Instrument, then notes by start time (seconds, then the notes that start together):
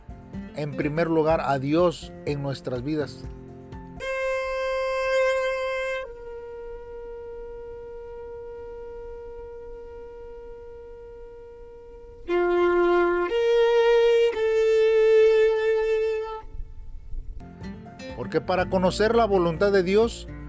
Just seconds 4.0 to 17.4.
violin
4.00 C5
6.03 A#4
12.28 F4
13.29 A#4
14.34 A4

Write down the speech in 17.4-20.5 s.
Porque para conocer la voluntad de Dios